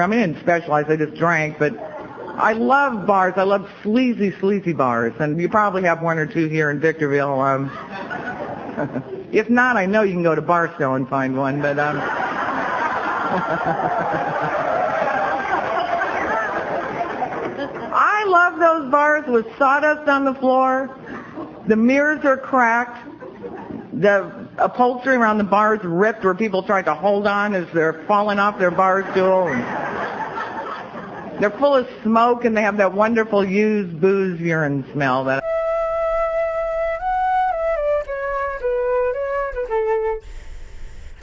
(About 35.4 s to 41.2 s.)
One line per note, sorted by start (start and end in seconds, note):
35.40 36.99 E5
36.99 37.51 F#5
37.51 37.76 E5
37.76 38.03 D5
38.06 38.59 C#5
38.60 39.13 B4
39.13 39.53 C#5
39.53 39.67 B4
39.68 40.22 A4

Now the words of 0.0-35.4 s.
I mean, I didn't specialize. I just drank. But I love bars. I love sleazy, sleazy bars. And you probably have one or two here in Victorville. Um, if not, I know you can go to Barstow and find one, but um I love those bars with sawdust on the floor. The mirrors are cracked. The upholstery around the bars ripped where people try to hold on as they're falling off their bar stool. And they're full of smoke and they have that wonderful used booze urine smell that